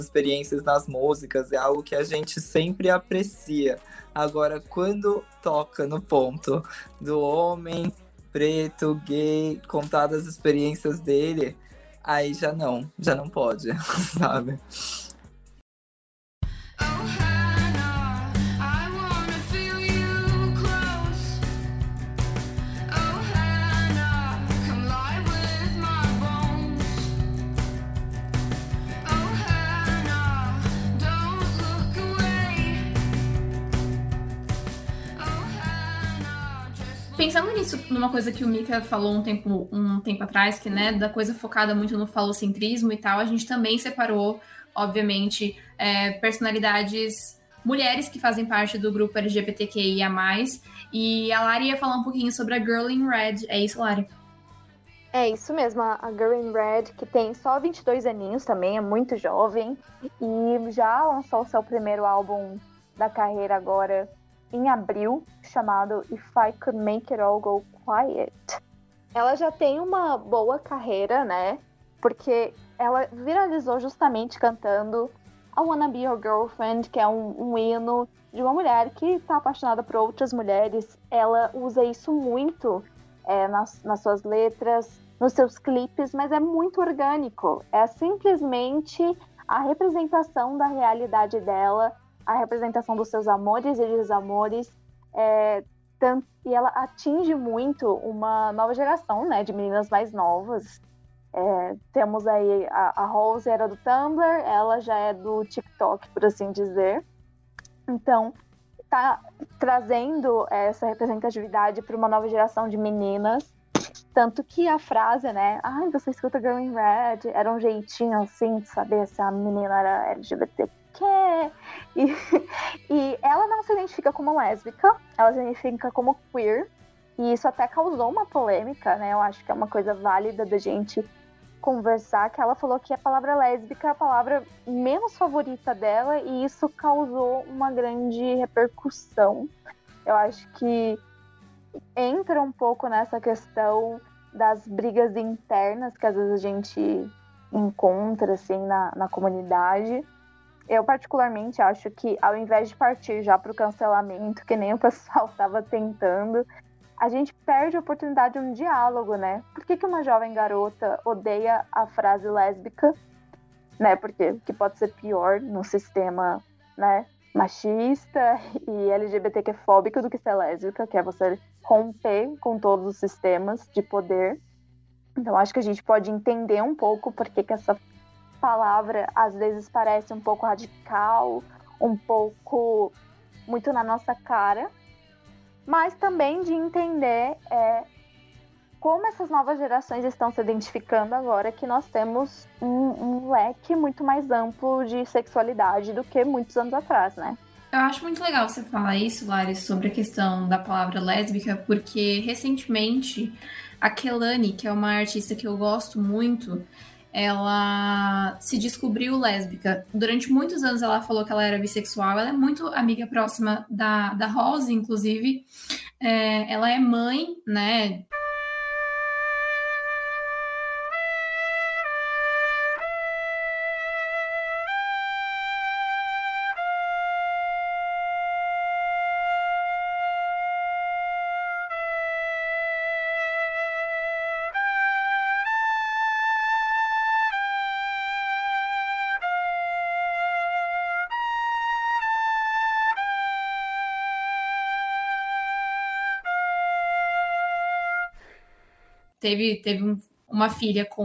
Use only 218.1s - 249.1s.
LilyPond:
\new Staff \with { instrumentName = "trumpet" } { \time 4/4 \tempo 4 = 64 d''2. e''4 | d''4 e''2 g''4~ | g''4 f''2.~ | f''2~ f''8 e''4.~ |
e''4. g''4 a''4.~ | a''8 g''2 f''4.~ | f''8 ais''4 a''4 g''4.~ | g''2 f''2 | }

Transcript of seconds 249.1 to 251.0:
Teve, teve um, uma filha com